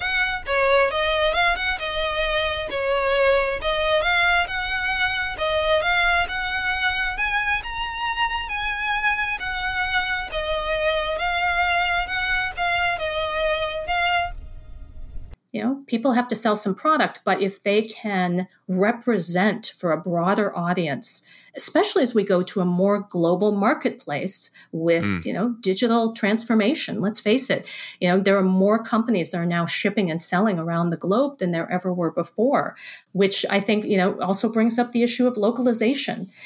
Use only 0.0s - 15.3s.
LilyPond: \new Staff \with { instrumentName = "violin" } { \time 4/4 \tempo 4 = 134 fis''4 cis''4 dis''4 f''8 fis''8 | dis''2 cis''2 | dis''4 f''4 fis''2 | dis''4 f''4 fis''2 |
gis''4 ais''2 gis''4~ | gis''4 fis''2 dis''4~ | dis''4 f''2 fis''4 | f''4 dis''2 f''4 | }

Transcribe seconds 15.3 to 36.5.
you know, people have to sell some product, but if they can represent for a broader audience, especially as we go to a more global marketplace with, mm. you know, digital transformation, let's face it, you know, there are more companies that are now shipping and selling around the globe than there ever were before, which I think, you know, also brings up the issue of localization